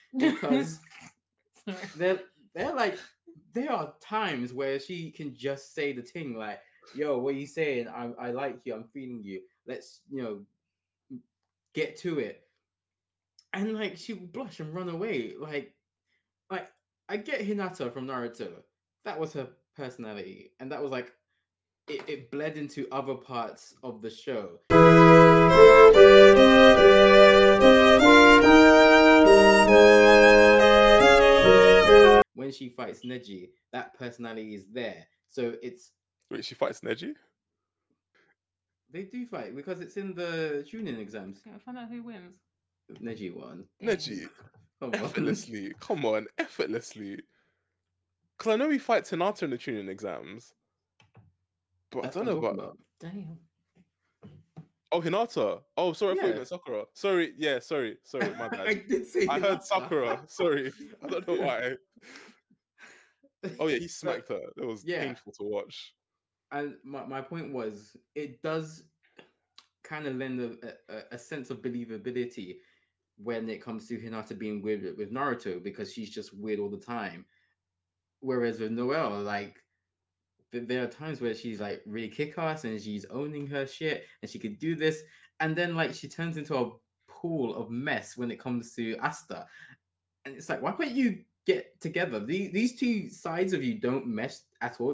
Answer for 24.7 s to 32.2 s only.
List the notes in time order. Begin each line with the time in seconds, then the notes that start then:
24.70 E3 E4 G#4 B4
25.48 A3 A4 C5
25.93 G3 G4 B4 D5
26.33 C4 C5 D#5
26.74 G3 B4 D5
27.58 C4 C5 D#5
27.99 D4 F4 A#4 F5
28.41 D#4 G5
29.24 G3 A#5
29.65 G#3 C5 G#5
30.58 G#4 D#5
31.00 C#4 C#5 F5
31.20 D#5
31.42 F#3 A#4
31.84 G#3 G#4 C5
32.04 F#4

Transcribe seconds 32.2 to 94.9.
When she fights Neji, that personality is there. So it's Wait, she fights Neji? they do fight because it's in the Chunin exams. Can I find out who wins? Neji won. Neji, Come on. effortlessly. Come on, effortlessly. Because I know he fights Hinata in the Chunin exams. But That's I don't know about. talking Damn. Oh, Hinata. Oh, sorry, I thought you meant Sakura. Sorry, yeah, sorry, sorry, my I bad. did say I heard Sakura. Sorry, I don't know why. Oh yeah, he smacked her. It was Yeah. painful to watch. and my, my point was it does kind of lend a, a, a sense of believability when it comes to Hinata being weird with, Naruto because she's just weird all the time. Whereas with Noelle, like there are times where she's like really kick ass and she's owning her shit and she could do this, and then like she turns into a pool of mess when it comes to Asta. And it's like, why can't you get together? These these two sides of you don't mesh at all.